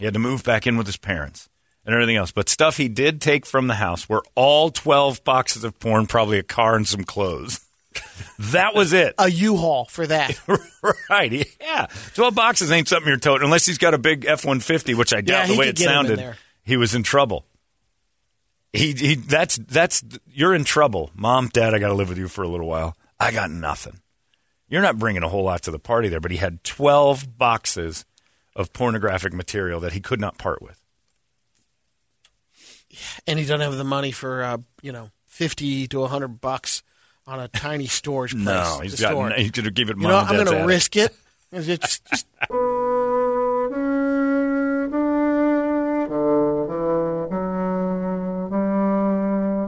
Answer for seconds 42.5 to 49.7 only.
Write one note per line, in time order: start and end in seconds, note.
42.50 43.69 B3
43.69 44.89 C#4
44.90 46.08 D4
46.08 46.67 D3
46.67 47.27 E3
47.29 48.49 F#3
48.49 49.68 G3